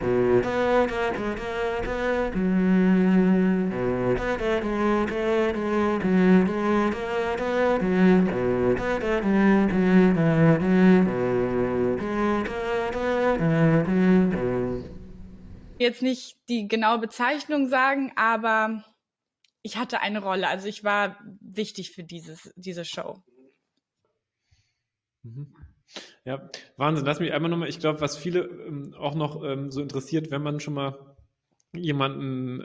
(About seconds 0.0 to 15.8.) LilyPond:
\new Staff \with { instrumentName = "cello" } { \time 4/4 \tempo 4 = 130 b,4 b4 ais8 gis8 ais4 | b4 fis2. | b,4 b8 a8 gis4 a4 | gis4 fis4 gis4 ais4 |
b4 fis4 b,4 b8 a8 | g4 fis4 e4 fis4 | b,2 gis4 ais4 | b4 e4 fis4 b,4 | }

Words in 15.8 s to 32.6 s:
jetzt nicht die genaue Bezeichnung sagen, aber ich hatte eine Rolle, also ich war wichtig für dieses, diese Show. Ja, Wahnsinn. Lass mich einmal nochmal, ich glaube, was viele ähm, auch noch ähm, so interessiert, wenn man schon mal jemanden